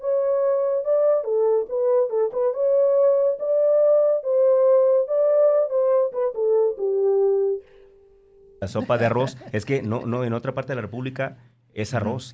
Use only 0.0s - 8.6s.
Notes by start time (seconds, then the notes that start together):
0.00 C#5
0.84 D5
1.24 A4
1.68 B4
2.09 A4
2.33 B4
2.53 C#5
3.39 D5
4.23 C5
5.07 D5
5.69 C5
6.12 B4
6.34 A4
6.77 G4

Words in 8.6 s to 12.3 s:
la sopa de arroz, es que no, no, en otra parte de la República es arroz.